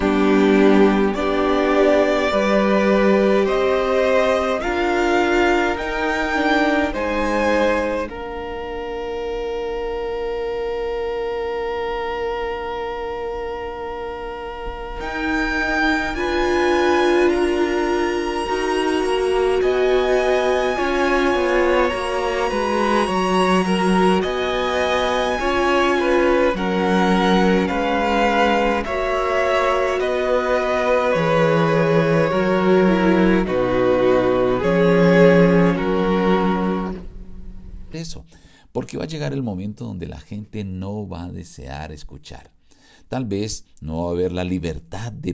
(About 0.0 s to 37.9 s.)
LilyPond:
<<
  \new Staff \with { instrumentName = "violin" } { \time 4/4 \tempo 4 = 52 g'4 d''2 dis''4 | f''4 g''4 gis''4 f''4~ | f''1~ | f''4 g''4 gis''4 ais''4~ |
ais''4 gis''2 ais''4~ | ais''4 gis''2 fis''4 | f''4 e''4 dis''4 cis''4~ | cis''4 b'4 cis''4 ais'4 | }
  \new Staff \with { instrumentName = "violin" } { \time 4/4 d'4 g'4 b'4 c''4 | ais'2 c''4 ais'4~ | ais'1~ | ais'2 b'4 ais'4~ |
ais'4 dis''4 cis''4. b'8 | cis''8 ais'8 dis''4 cis''8 b'8 ais'4 | b'4 cis''4 b'2 | ais'4 fis'4 gis'4 fis'4 | }
  \new Staff \with { instrumentName = "viola" } { \time 4/4 b4 d'4 g'2 | f'4 dis'8 d'8 dis'4 d'4~ | d'1~ | d'4 dis'4 f'2 |
fis'2 f'4 fis'4~ | fis'2 f'4 cis'4~ | cis'4 fis'2 gis'4 | fis'8 e'8 dis'4 cis'2 | }
  \new Staff \with { instrumentName = "cello" } { \time 4/4 g4 b4 g4 c'4 | d'4 dis'4 gis4 ais4~ | ais1~ | ais4 dis'4 d'2 |
dis'8 ais8 b4 cis'8 b8 ais8 gis8 | fis4 b4 cis'4 fis4 | gis4 ais4 b4 e4 | fis4 b,4 f4 fis4 | }
>>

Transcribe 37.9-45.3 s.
eso? Porque va a llegar el momento donde la gente no va a desear escuchar. Tal vez no va a haber la libertad de